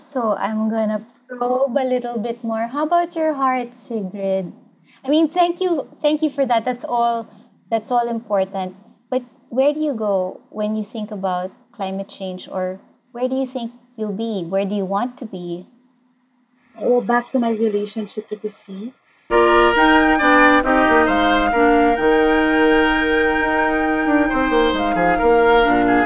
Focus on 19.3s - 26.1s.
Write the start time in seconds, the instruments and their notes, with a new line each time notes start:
19.30 bassoon A#3, clarinet F4, oboe A#4, flute D5
19.75 clarinet D#4, bassoon D#4, flute G5
20.18 bassoon B3, clarinet D4, oboe D5
20.62 bassoon C4, clarinet D#4, oboe G4, flute D#5
20.88 bassoon A#3
21.05 bassoon G#3, oboe C5, flute F5
21.52 bassoon A#3, clarinet D4, oboe A#4
21.95 bassoon D#3, clarinet D#4, flute G5
23.39 bassoon D#4
24.06 bassoon D4
24.29 bassoon C4, oboe C5
24.49 bassoon A#3
24.73 bassoon G#3, flute F5
24.95 bassoon F3, oboe G#4
25.18 bassoon A#3, oboe A#4
25.62 bassoon A#2, clarinet D4
25.87 oboe G#4